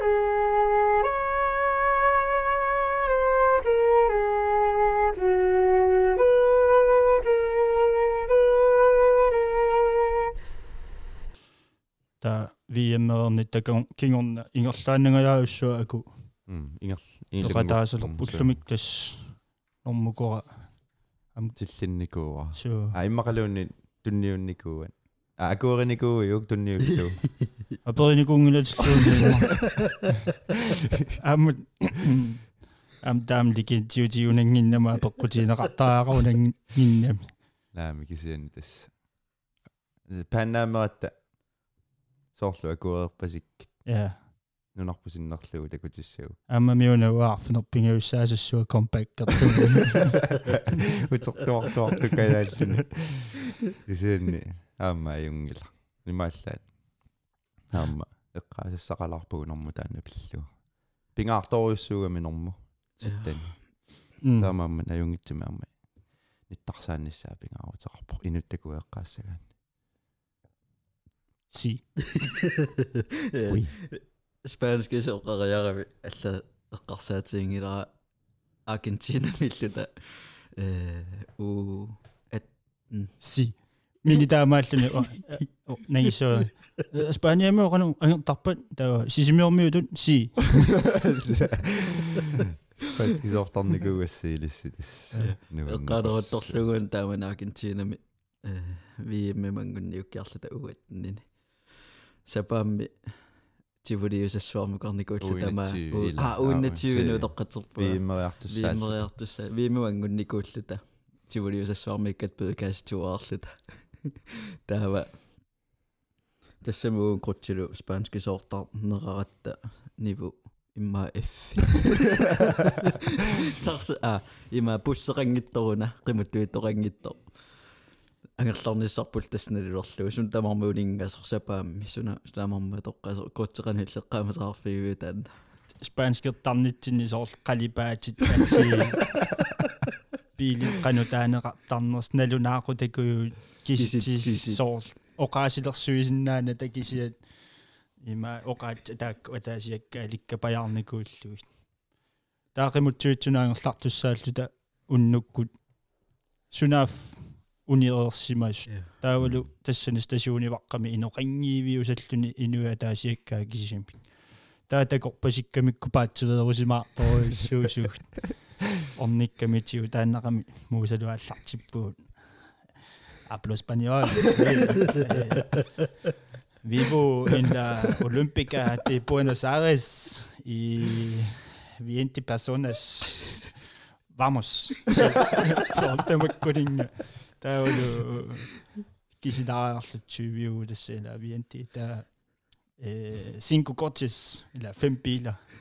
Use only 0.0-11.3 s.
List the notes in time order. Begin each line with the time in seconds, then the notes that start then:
0.00 G#4
1.03 C#5
3.08 C5
3.64 A#4
4.08 G#4
5.17 F#4
6.17 B4
7.24 A#4
8.28 B4
9.31 A#4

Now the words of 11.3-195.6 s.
ta VM-erni takon kingon ingerlaanngajaussu aku ингер eqataasalerpullumik tas normukora тиллинникууа so а иммакалуунни тунниунникууан а акууринникуу юк тунниуллу апerinikuungilatullууннима аммут ам дам лиkin tiutiunanginnama peqqutiineqartaaruunanginnami наами кисиани тасса паннаамератта соорлу акуерпасик ja нунарпусиннерлугу такутиссагу аммамиунауаарфинерпингауссаасассуа компаккерту утертуартуартуккаяаллуни кисиани аама аюнгила нимааллаат аама эққаасассақалаарпугу норму таана пиллу пингаарторуйуссуугами норму саттани таамаамма аюнгитсими аама ниттарсааниссаа пингаарутеқарпо инуттаку эққаассагаан си oui spansk is oqariarami alla eqqarsaatiingilara Argentina milluna э у at си. Мини таамааллуни нагисо спаниаме орну ангертарпат таа сисимиормиутун си спанскисоортарникуугасси илисси тас эqqaaleruttorlugun taamana Argentinami э VM mangunniukkiarluta uatnini сапаамми тивулиусассуармукарникууллу тама а уиннативину тоққатерпу вииммериартуссаа виммериартусса виммуангунникууллута тивулиусассуармиккат пэкаастуаарлута таава тассамуун крутсилу спанскисоортар нераратта ниву имма эф тарс а има буссеқангитторуна қимуттуитторангиттор ангерларниссарпул тассналулерлу сун тамармуулингасорсапаамми суна таамарма тоққасо куутсеқани иллеққамасаарфигуи таан спанскертарнитсини соорл қалипаатит атси били канутаанеқартарнерс налунаақу такую кисити соорл оқаасилерсуисиннаана такисиат има оқаат таак атаасиакка ликкапаярникууллуит таақимутсуитсунаангерлартуссааллута уннуккут сунаф униерсимас таавалу тассани стасиониваққами иноқангиивиусаллуни инуа таасиаккаа кисимпит таа такорпасиккамикку паатсилерусимаартороиссуусуут орниккамитиу тааннақами муусалуааллартиппуут hablo español vivo en la Olímpica de Buenos Aires y 20 personas. Vamos. Sånn må kunne Det 20 eller 20 der øh, Cinco Cortes, eller fem biler.